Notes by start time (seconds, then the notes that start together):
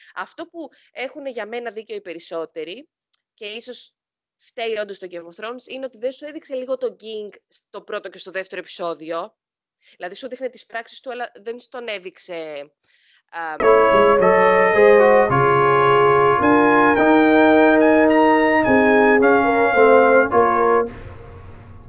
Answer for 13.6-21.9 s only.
13.60 A3 E4 C#5
13.92 G#3
14.19 F#3 A4 D#5
14.73 G#3 G#4 C5
14.99 F#4
15.29 C#3 F4 G#4 C#5
16.38 D4 A#4 G#5
16.96 D#4 G5
17.80 G#5
18.09 A#5
18.64 C4 G#4 G#5
19.20 C#4 F5
19.44 A#4
19.73 A3 C4 C5
20.30 A#3 F4 A#4 C#5